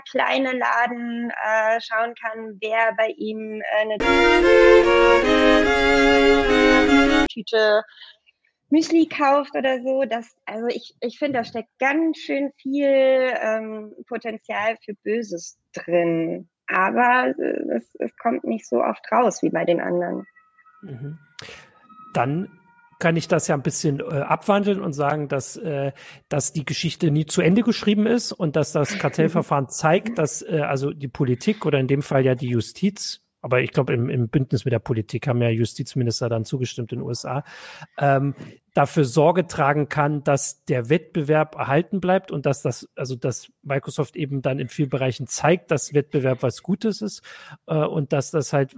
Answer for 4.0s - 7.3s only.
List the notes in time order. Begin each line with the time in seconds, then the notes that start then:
4.00 C#4 F4 A#4 F5
4.22 D#4
4.42 F4 A4 C5
4.82 A#3 A#4 C#5
5.21 C4 D#4 G#4 D#5
5.63 C#4 F5
6.44 C4 D#4 F#5
6.86 C#4 F5
7.06 D#4 F#5